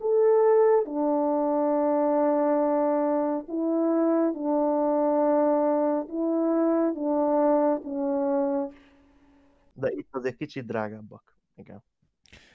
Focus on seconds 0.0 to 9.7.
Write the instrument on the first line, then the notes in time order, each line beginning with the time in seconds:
horn
0.00 A4
0.85 D4
3.48 E4
4.34 D4
6.08 E4
6.94 D4
7.84 C#4